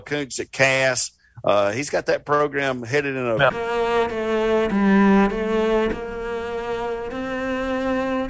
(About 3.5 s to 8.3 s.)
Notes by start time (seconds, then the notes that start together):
3.50 A#3
4.09 A3
4.70 G3
5.30 A3
5.92 A#3
7.11 C4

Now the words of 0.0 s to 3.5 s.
Koontz at Cass. Uh, he's got that program headed in a no.